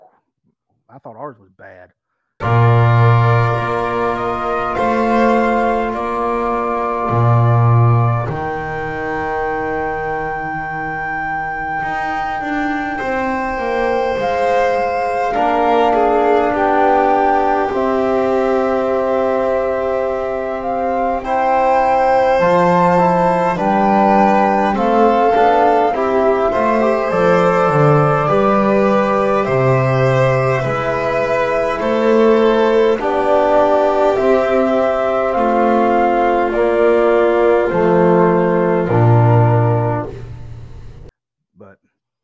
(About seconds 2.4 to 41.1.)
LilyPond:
<<
  \new Staff \with { instrumentName = "flute" } { \time 4/4 \tempo 4 = 51 d''4. dis''8 f''4 d''4~ | d''4 g''2.~ | g''2 f''2 | g''4 e''2~ e''8 f''8 |
g''4 a''4 g''4 f''4 | e''4 d''2 e''4~ | e''4 c''4 d''4 e''4 | f''4 d''4 c''4 ais'4 | }
  \new Staff \with { instrumentName = "violin" } { \time 4/4 ais'2 c''4 ais'4~ | ais'1~ | ais'4 c''2 ais'8 gis'8 | g'1 |
c''2 b'4 a'4 | g'8 c''4. b'4 c''4 | b'4 a'4 g'2 | f'1 | }
  \new Staff \with { instrumentName = "trombone" } { \time 4/4 f'1~ | f'4 dis'2.~ | dis'2. d'4~ | d'4 c'2. |
e'4 f'8 e'8 d'4 c'8 d'8 | e'8 f'16 g'16 a'4 g'2 | e'2 d'4 c'4~ | c'4 ais4 a4 d'4 | }
  \new Staff \with { instrumentName = "double bass" } { \time 4/4 ais,4 ais4 a4 ais4 | ais,4 dis2. | dis'8 d'8 c'8 ais8 gis4 ais4 | b4 c'2.~ |
c'4 f4 g4 a8 b8 | c'8 a8 f8 d8 g4 c4 | gis4 a4 b4 c'4 | a4 ais4 f4 ais,4 | }
>>